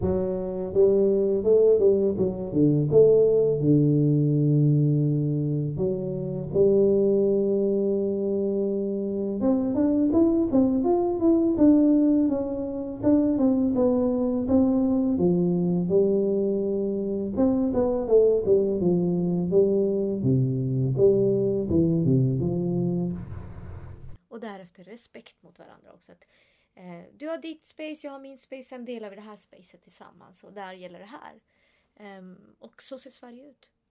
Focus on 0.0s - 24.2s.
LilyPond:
\new Staff \with { instrumentName = "tuba" } { \time 4/4 \tempo 4 = 83 fis4 g4 a8 g8 fis8 d8 | a4 d2. | fis4 g2.~ | g4 c'8 d'8 e'8 c'8 f'8 e'8 |
d'4 cis'4 d'8 c'8 b4 | c'4 f4 g2 | c'8 b8 a8 g8 f4 g4 | c4 g4 e8 c8 f4 | }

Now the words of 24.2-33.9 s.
Och därefter respekt mot varandra också. Att, eh, du har ditt space, jag har min space, sen delar vi det här spacet tillsammans. Och där gäller det här. Ehm, och så ser Sverige ut.